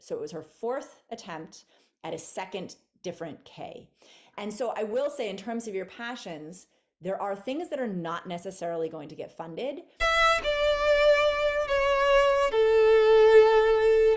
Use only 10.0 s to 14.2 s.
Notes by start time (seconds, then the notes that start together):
10.00 E5
10.43 D5
11.67 C#5
12.51 A4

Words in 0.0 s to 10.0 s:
So it was her fourth attempt at a second different K. And so I will say, in terms of your passions, there are things that are not necessarily going to get funded